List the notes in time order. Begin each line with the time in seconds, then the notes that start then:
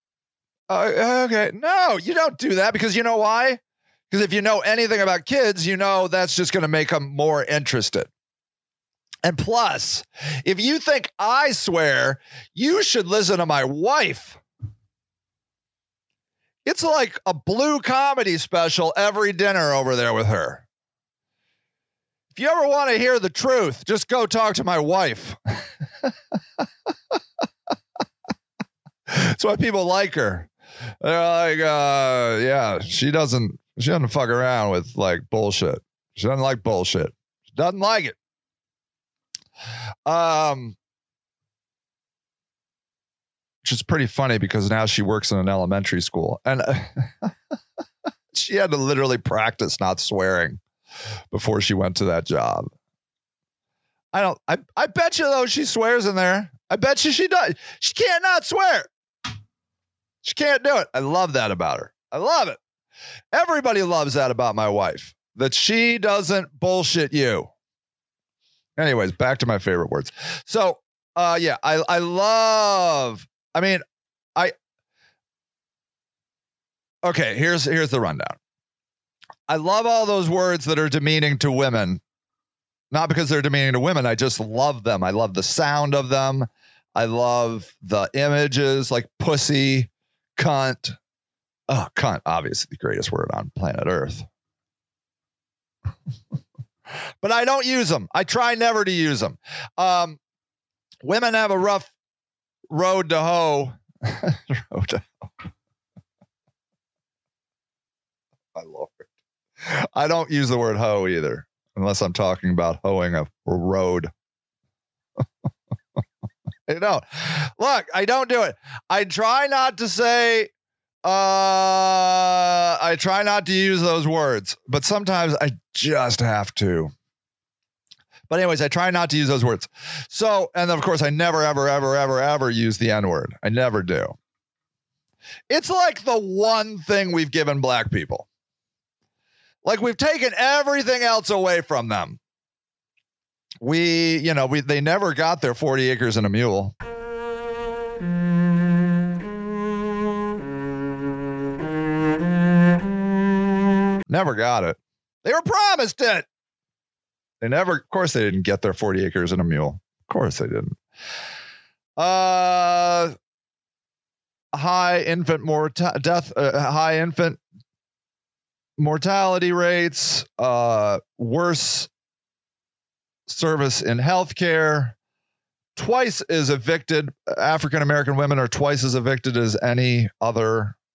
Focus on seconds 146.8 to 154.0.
146.81 A#3
148.00 F3
149.22 G#3
150.38 C#3
151.61 D#3
152.19 F3
152.79 G3